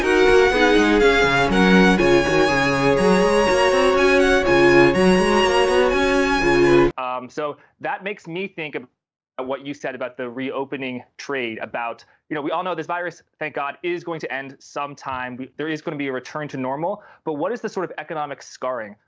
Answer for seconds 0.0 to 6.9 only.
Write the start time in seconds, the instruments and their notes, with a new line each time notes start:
0.00 cello D#4, viola F#4, violin A#4 F#5
0.29 cello A#3
0.50 cello B3, viola D#4, violin G#4
0.77 cello G#3
0.99 viola C#4, cello C#4, violin F5
1.23 cello C#3
1.49 cello F#3, violin A#4 F#5
1.97 cello C#3, viola F4, violin C#5 G#5
2.26 cello D#3, viola F#4
2.47 cello C#3, viola G#4
2.96 cello F#3, violin A#5
3.22 cello G#3
3.46 cello A#3, viola F#4
3.72 cello C4
3.93 cello C#4, violin G#5
4.19 violin F#5
4.45 cello C#3, viola F4, violin G#5
4.93 cello F#3, viola F#4, violin A#5
5.19 cello G#3
5.43 cello A#3
5.68 cello B3
5.89 cello C#4, violin G#5
6.41 cello C#3, viola F4
6.64 violin B4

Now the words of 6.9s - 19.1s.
Um, so that makes me think about what you said about the reopening trade. About you know, we all know this virus, thank God, is going to end sometime. We, there is going to be a return to normal. But what is the sort of economic scarring?